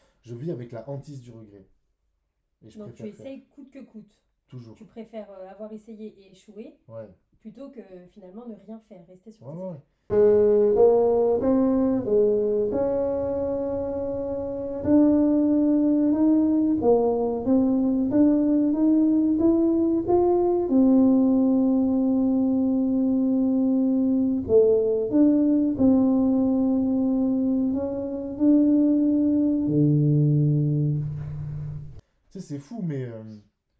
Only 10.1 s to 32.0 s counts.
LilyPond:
\new Staff \with { instrumentName = "tuba" } { \time 4/4 \tempo 4 = 92 gis4 ais4 c'4 gis4 | cis'2.~ cis'16 d'8.~ | d'4~ d'16 dis'4 ais4 c'8.~ | c'16 d'4 dis'4 e'4 f'8.~ |
f'16 c'2.~ c'8.~ | c'2 a4 d'4 | c'2. cis'4 | d'2 d2 | }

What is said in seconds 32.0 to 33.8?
Tu sais, c'est fou, mais euh,